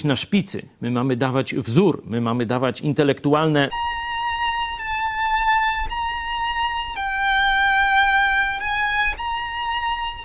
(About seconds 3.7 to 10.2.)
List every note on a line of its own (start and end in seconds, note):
3.70 4.78 A#5
4.78 5.87 A5
5.89 6.96 A#5
6.96 8.59 G5
8.59 9.14 G#5
9.17 10.24 A#5